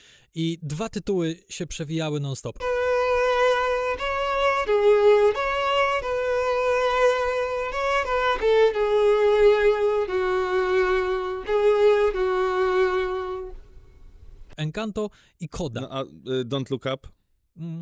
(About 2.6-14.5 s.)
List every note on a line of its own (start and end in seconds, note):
2.60 3.96 B4
3.98 4.66 C#5
4.66 5.34 G#4
5.34 6.02 C#5
6.02 7.71 B4
7.71 8.04 C#5
8.04 8.38 B4
8.40 8.73 A4
8.73 10.07 G#4
10.07 11.44 F#4
11.46 12.14 G#4
12.14 13.50 F#4